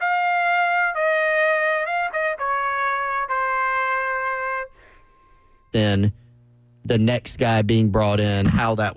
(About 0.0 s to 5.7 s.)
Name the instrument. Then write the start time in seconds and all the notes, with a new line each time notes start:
trumpet
0.00 F5
0.94 D#5
1.86 F5
2.12 D#5
2.38 C#5
3.28 C5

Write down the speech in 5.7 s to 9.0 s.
in the next guy being brought in, how that